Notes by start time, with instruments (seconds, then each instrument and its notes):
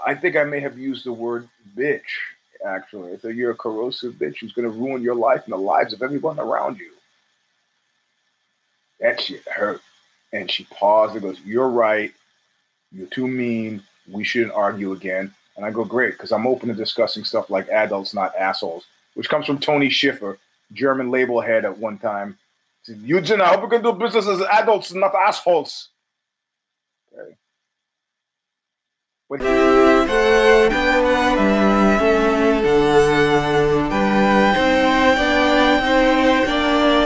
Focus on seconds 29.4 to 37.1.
29.40 cello C4, violin G4 E5
29.47 viola E4
30.06 cello A3, viola A4, violin C5 F#5
30.69 cello B3, viola D4, violin B4 G5
31.04 violin F#5
31.36 cello G3, violin E5
31.97 cello A3, viola C#4, violin A4
32.62 cello D3, viola D4, violin F#5
33.89 cello G3, violin B4 G5
34.52 cello C4, viola D#4, violin C5
35.15 cello B3, viola D4, violin D5
35.79 cello C4, viola D#4
35.85 violin C5
36.45 cello A#3, viola D4, violin D5